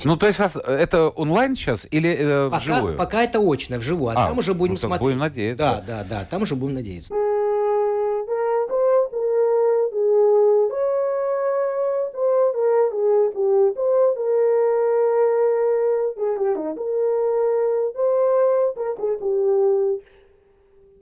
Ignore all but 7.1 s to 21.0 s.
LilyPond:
\new Staff \with { instrumentName = "horn" } { \time 4/4 \tempo 4 = 149 gis'2. ais'4 | c''4 ais'2 gis'4~ | gis'4 cis''2.~ | cis''8 c''4 ais'4 gis'4 g'8~ |
g'8 c''4 ais'2~ ais'8~ | ais'2~ ais'8 gis'8 g'8 dis'8 | ais'2. c''4~ | c''4 ais'8 gis'8 g'2 | }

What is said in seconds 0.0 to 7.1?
Ну, то есть вас это онлайн сейчас или э, пока, вживую? пока это очно, вживую, а, А, там уже будем ну, смотреть. будем надеяться. Да, да, да, там уже будем надеяться.